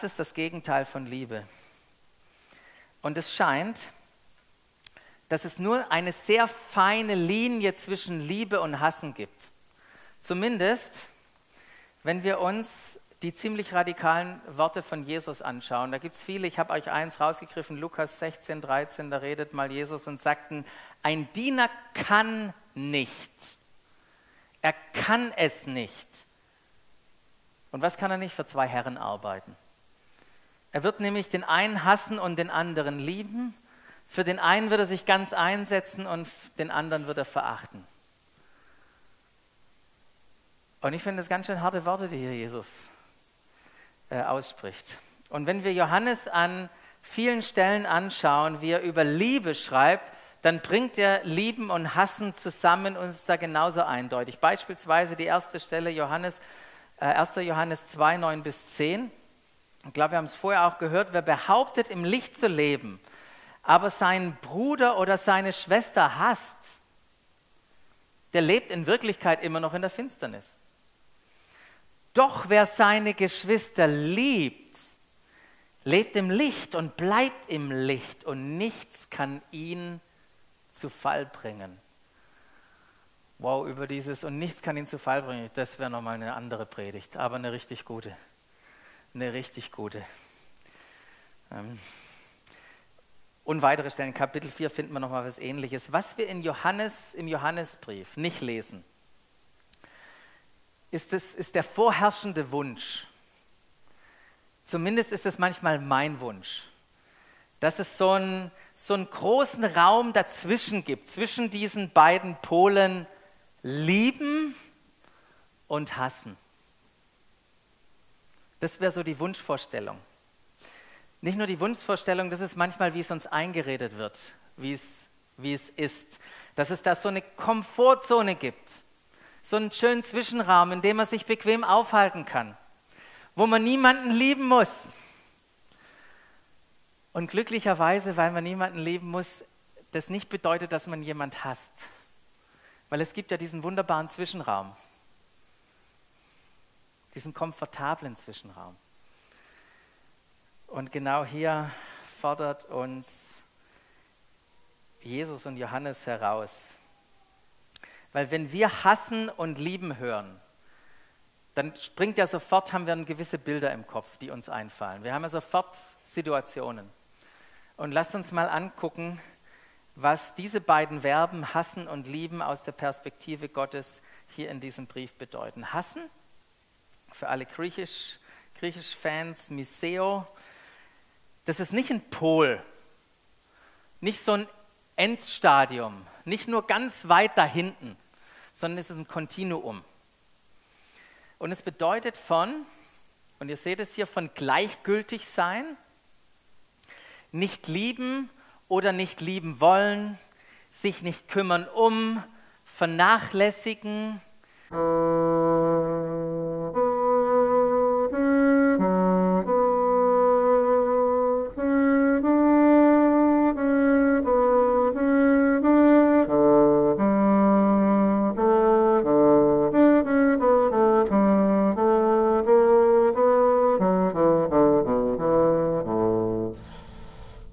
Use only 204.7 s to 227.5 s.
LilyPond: \new Staff \with { instrumentName = "bassoon" } { \time 4/4 \tempo 4 = 88 e2. b4~ | b4 cis'4 fis4 b4~ | b2 cis'4 d'4~ | d'4 cis'4 b4 cis'4 |
d'4 d4 g2 | a4 d4 d'8 cis'8 b8 a8 | g4 a4 ais4 b4 | fis8 e8 d8 b,8 e4 a,4 | }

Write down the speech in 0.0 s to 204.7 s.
ist das Gegenteil von Liebe. Und es scheint, dass es nur eine sehr feine Linie zwischen Liebe und Hassen gibt. Zumindest wenn wir uns die ziemlich radikalen Worte von Jesus anschauen, da gibt es viele, ich habe euch eins rausgegriffen, Lukas 16, 13, da redet mal Jesus und sagten, ein Diener kann nicht, er kann es nicht. Und was kann er nicht für zwei Herren arbeiten? Er wird nämlich den einen hassen und den anderen lieben. Für den einen wird er sich ganz einsetzen und den anderen wird er verachten. Und ich finde es ganz schön harte Worte, die hier Jesus äh, ausspricht. Und wenn wir Johannes an vielen Stellen anschauen, wie er über Liebe schreibt, dann bringt er Lieben und Hassen zusammen und ist da genauso eindeutig. Beispielsweise die erste Stelle Johannes, äh, 1. Johannes 2, 9 bis 10. Ich glaube, wir haben es vorher auch gehört, wer behauptet, im Licht zu leben, aber seinen Bruder oder seine Schwester hasst, der lebt in Wirklichkeit immer noch in der Finsternis. Doch wer seine Geschwister liebt, lebt im Licht und bleibt im Licht und nichts kann ihn zu Fall bringen. Wow, über dieses und nichts kann ihn zu Fall bringen, das wäre nochmal eine andere Predigt, aber eine richtig gute. Eine richtig gute. Ähm, und weitere Stellen, Kapitel 4 finden wir nochmal was ähnliches. Was wir in Johannes, im Johannesbrief nicht lesen, ist, es, ist der vorherrschende Wunsch. Zumindest ist es manchmal mein Wunsch, dass es so einen, so einen großen Raum dazwischen gibt, zwischen diesen beiden Polen lieben und hassen. Das wäre so die Wunschvorstellung. Nicht nur die Wunschvorstellung, das ist manchmal, wie es uns eingeredet wird, wie es, wie es ist. Dass es da so eine Komfortzone gibt so einen schönen Zwischenraum, in dem man sich bequem aufhalten kann, wo man niemanden lieben muss. Und glücklicherweise, weil man niemanden lieben muss, das nicht bedeutet, dass man jemand hasst. Weil es gibt ja diesen wunderbaren Zwischenraum, diesen komfortablen Zwischenraum. Und genau hier fordert uns Jesus und Johannes heraus. Weil wenn wir hassen und lieben hören, dann springt ja sofort, haben wir gewisse Bilder im Kopf, die uns einfallen. Wir haben ja sofort Situationen. Und lasst uns mal angucken, was diese beiden Verben hassen und lieben aus der Perspektive Gottes hier in diesem Brief bedeuten. Hassen, für alle Griechisch, Griechisch-Fans, Miseo, das ist nicht ein Pol, nicht so ein Endstadium, nicht nur ganz weit da hinten, sondern es ist ein Kontinuum. Und es bedeutet von, und ihr seht es hier, von gleichgültig sein, nicht lieben oder nicht lieben wollen, sich nicht kümmern um, vernachlässigen,